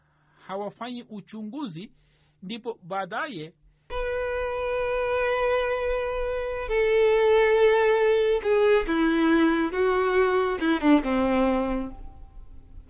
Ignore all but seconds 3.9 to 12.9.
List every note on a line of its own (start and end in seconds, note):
3.90 6.68 B4
6.68 8.41 A4
8.43 8.86 G#4
8.87 9.72 E4
9.72 10.58 F#4
10.60 10.80 E4
10.80 11.01 D4
11.03 11.90 C4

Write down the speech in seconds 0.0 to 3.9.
hawafanyi uchunguzi ndipo baadaye